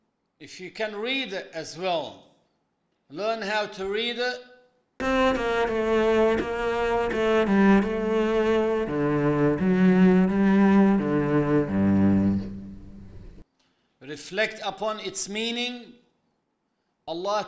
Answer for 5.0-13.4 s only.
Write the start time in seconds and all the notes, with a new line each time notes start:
5.00 C4
5.35 A#3
5.68 A3
6.40 A#3
7.12 A3
7.47 G3
7.82 A3
8.87 D3
9.59 F#3
10.28 G3
10.98 D3
11.67 G2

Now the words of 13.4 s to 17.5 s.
reflect upon its meaning. Allah